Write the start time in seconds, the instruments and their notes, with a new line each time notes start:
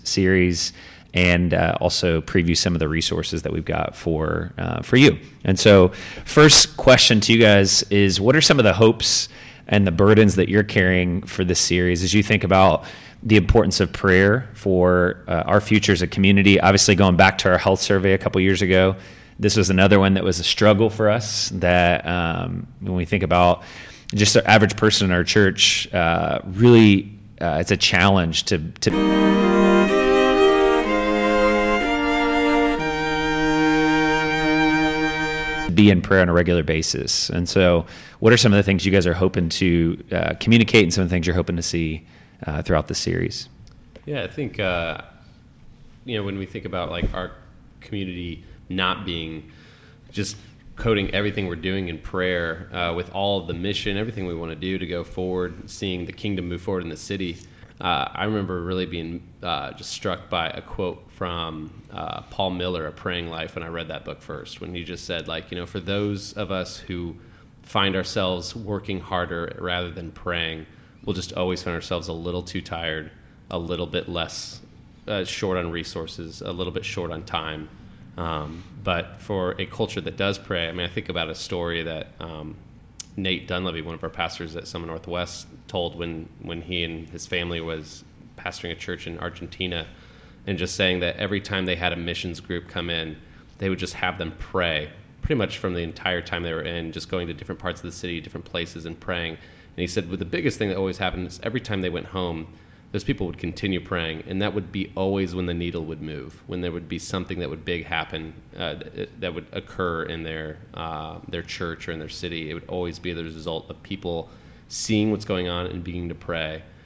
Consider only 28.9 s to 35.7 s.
28.90 cello G3, viola A#3, violin D#4 D#5
29.41 violin F4
29.86 cello C4, viola D#4, violin G4
30.38 cello A#3
30.83 cello G#3, violin C5 F5
31.82 cello A#3, viola D4, violin A#4
32.77 cello D#3, viola D#4, violin G5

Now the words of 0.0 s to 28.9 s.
series and uh, also preview some of the resources that we've got for uh, for you. And so, first question to you guys is: What are some of the hopes and the burdens that you're carrying for this series as you think about the importance of prayer for uh, our future as a community? Obviously, going back to our health survey a couple years ago, this was another one that was a struggle for us. That um, when we think about just the average person in our church, uh, really uh, it's a challenge to to